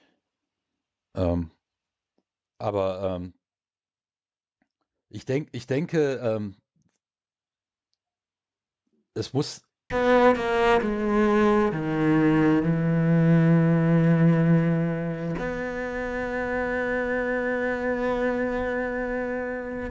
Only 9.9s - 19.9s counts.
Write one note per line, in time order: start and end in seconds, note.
9.91 10.35 B3
10.35 10.80 A#3
10.81 11.71 G#3
11.71 12.62 D#3
12.62 15.35 E3
15.38 19.90 B3